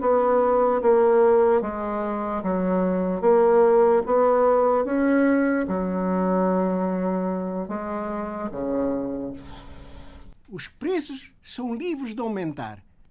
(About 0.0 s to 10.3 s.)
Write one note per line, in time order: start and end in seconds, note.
0.00 0.81 B3
0.81 1.61 A#3
1.61 2.42 G#3
2.43 3.21 F#3
3.21 4.02 A#3
4.06 4.84 B3
4.84 5.65 C#4
5.68 7.68 F#3
7.68 8.49 G#3
8.51 9.32 C#3